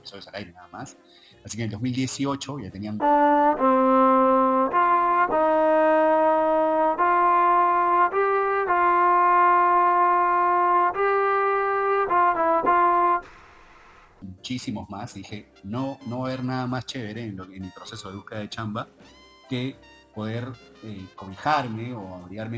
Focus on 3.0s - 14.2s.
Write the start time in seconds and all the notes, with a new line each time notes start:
3.00 D4
3.57 C4
4.71 F4
5.31 D#4
6.97 F4
8.11 G4
8.67 F4
10.94 G4
12.08 F4
12.35 E4
12.65 F4